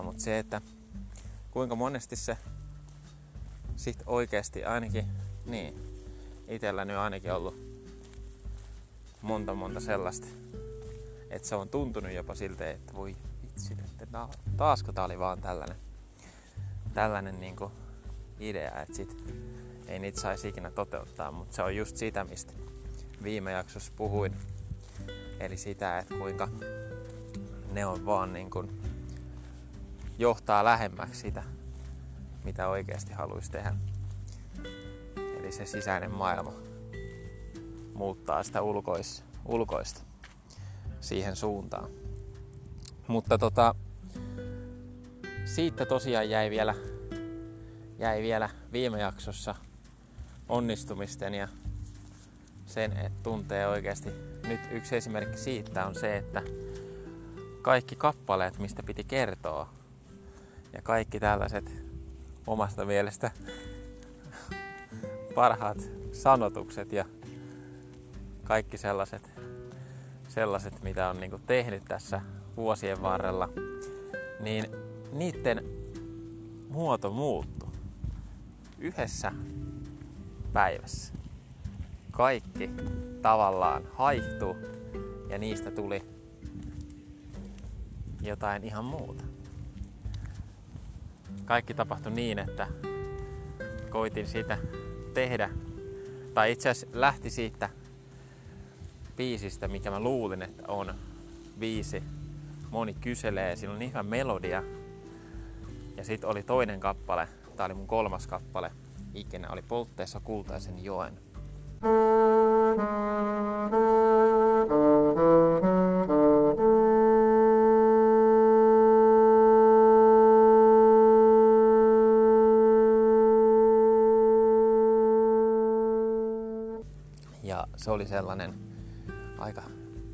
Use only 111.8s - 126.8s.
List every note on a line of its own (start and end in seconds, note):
111.83 112.76 A3
112.76 113.70 G#3
113.70 114.65 A3
114.68 115.14 D3
115.14 115.61 E3
115.61 116.06 F#3
116.06 116.54 D3
116.56 126.80 A3